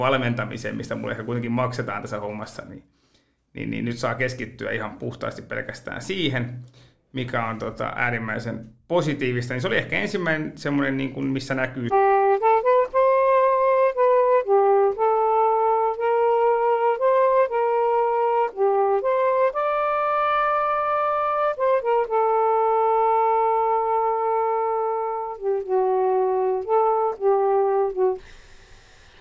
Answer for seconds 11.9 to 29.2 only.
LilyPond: \new Staff \with { instrumentName = "saxophone" } { \time 4/4 \tempo 4 = 118 g'4 a'8 b'8 c''2 | b'4 g'4 a'2 | ais'2 c''4 ais'4~ | ais'4 g'4 c''4 d''4~ |
d''2. c''8 ais'8 | a'1~ | a'2~ a'8 g'8 fis'4~ | fis'4 a'4 g'4. fis'8 | }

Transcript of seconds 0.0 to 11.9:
valmentamiseen, mistä mulle ehkä kuitenkin maksetaan tässä hommassa, niin, niin, niin nyt saa keskittyä ihan puhtaasti pelkästään siihen mikä on tota, äärimmäisen positiivista, niin se oli ehkä ensimmäinen semmoinen, niin kuin, missä näkyy